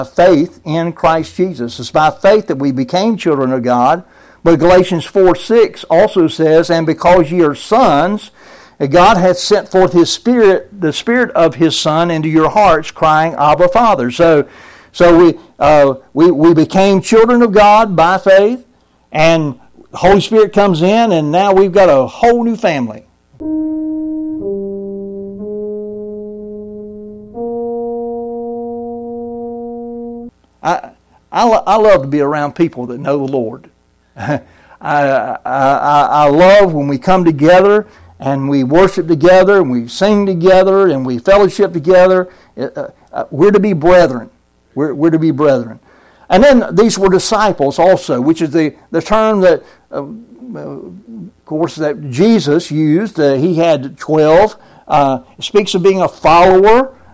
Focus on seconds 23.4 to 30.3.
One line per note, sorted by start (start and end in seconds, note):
23.40 24.38 D#4
24.39 25.38 G3
25.38 27.33 G#3
27.33 30.29 A#3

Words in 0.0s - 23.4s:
faith in Christ Jesus. It's by faith that we became children of God But Galatians 4 6 also says, And because ye are sons, God hath sent forth his spirit, the spirit of his son into your hearts, crying, Abba, Father. So, so we, uh, we, we became children of God by faith, and the Holy Spirit comes in, and now we've got a whole new family.